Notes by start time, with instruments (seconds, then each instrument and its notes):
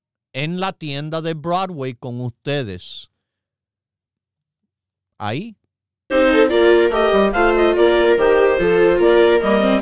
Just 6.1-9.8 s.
6.10 bassoon C4, viola D#4 G4, clarinet C5
6.32 viola A4
6.49 bassoon A#3, viola F4 A#4, clarinet D5
6.89 bassoon A3, viola G4, clarinet D#5
7.12 bassoon G3
7.32 bassoon A3, viola F4 C5, clarinet F5
7.56 clarinet D#5
7.75 bassoon A#3, viola A#4, clarinet D5
8.17 bassoon D#3, viola G4, clarinet C5
8.57 bassoon F3, viola F4 A4
8.97 bassoon A#3, viola A#4, clarinet D5
9.40 bassoon G3, viola A#3, clarinet D#5
9.60 viola C4